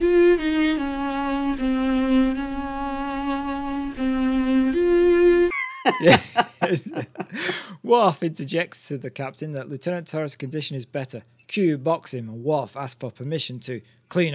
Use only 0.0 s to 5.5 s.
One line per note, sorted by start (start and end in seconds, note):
0.00 0.38 F4
0.38 0.77 D#4
0.77 1.56 C#4
1.58 2.35 C4
2.35 3.93 C#4
3.97 4.73 C4
4.73 5.50 F4